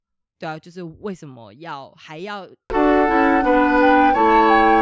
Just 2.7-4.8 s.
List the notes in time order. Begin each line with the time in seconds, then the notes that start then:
2.70 D4 F#4 A4 F#5
3.07 C#4 E4
3.41 B3 D4 B4
3.81 G5
4.13 A3 E4 C#5 A5
4.49 G5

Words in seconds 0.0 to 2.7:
对啊，就是为什么要还要